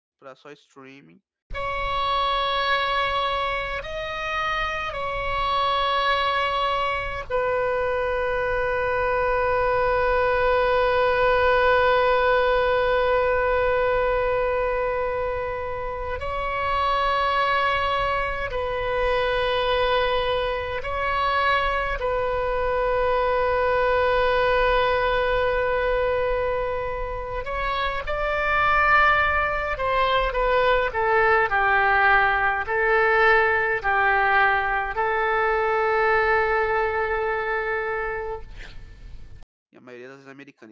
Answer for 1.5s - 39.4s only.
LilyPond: \new Staff \with { instrumentName = "oboe" } { \time 4/4 \tempo 4 = 52 cis''2 dis''4 cis''4~ | cis''4 b'2.~ | b'1~ | b'8. cis''2 b'4~ b'16~ |
b'8. cis''4 b'2~ b'16~ | b'2~ b'8 cis''8 d''4~ | d''8 c''8 b'8 a'8 g'4 a'4 | g'4 a'2. | }